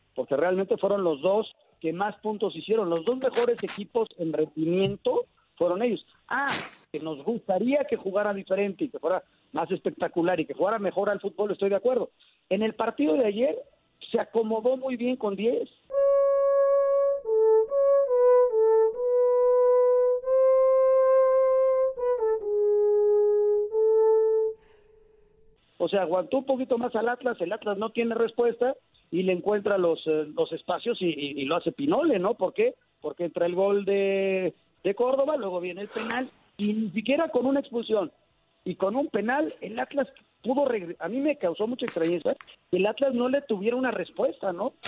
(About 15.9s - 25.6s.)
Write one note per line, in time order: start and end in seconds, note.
15.90 17.19 C#5
17.24 17.68 A4
17.68 18.07 C#5
18.07 18.50 B4
18.50 18.93 A4
18.93 20.22 B4
20.22 21.95 C5
21.97 22.18 B4
22.18 22.40 A4
22.41 23.70 G#4
23.70 24.57 A4